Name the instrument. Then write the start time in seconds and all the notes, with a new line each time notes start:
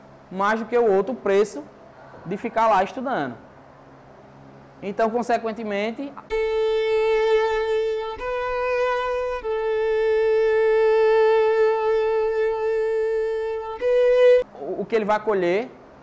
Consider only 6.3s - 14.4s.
violin
6.30 A4
8.19 B4
9.41 A4
13.80 B4